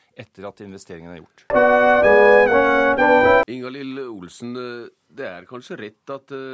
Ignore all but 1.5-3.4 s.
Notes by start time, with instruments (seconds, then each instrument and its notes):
1.50 tuba B3, trombone F#4, horn D5, trumpet F#5
2.01 tuba G#3, trombone B3, trumpet G#5
2.46 tuba A#3, trombone C#4, horn C#5, trumpet F#5
2.97 tuba B3, trombone D4, horn B4, trumpet G5
3.23 tuba C#4, trombone E4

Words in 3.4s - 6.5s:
Ingalill Olsen, det er kanskje rett at